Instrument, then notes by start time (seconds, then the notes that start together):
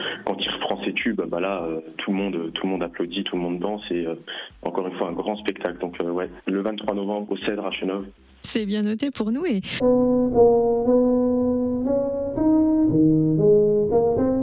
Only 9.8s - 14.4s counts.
tuba
9.80 B3
10.34 A#3
10.84 B3
11.84 C#4
12.36 D#4
12.89 D#3
13.37 G#3
13.91 A#3
14.17 C4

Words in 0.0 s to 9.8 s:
quand il reprend ses tubes, bah là, tout le monde, tout le monde applaudit, tout le monde danse. Et encore une fois, un grand spectacle. Donc ouais, le 23 novembre au Cèdre à Chenov. C'est bien noté pour nous et